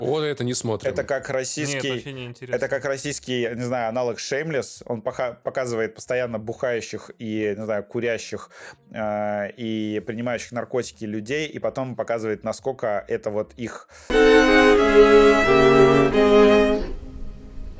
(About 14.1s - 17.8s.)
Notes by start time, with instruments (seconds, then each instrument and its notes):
14.10 cello C4, viola D#4, violin A4 F#5
14.46 violin G#4
14.76 viola G#3, cello C#4, violin E5
15.44 cello C#3, viola A#3, violin G4
16.12 cello G#3, viola C4, violin G#4 D#5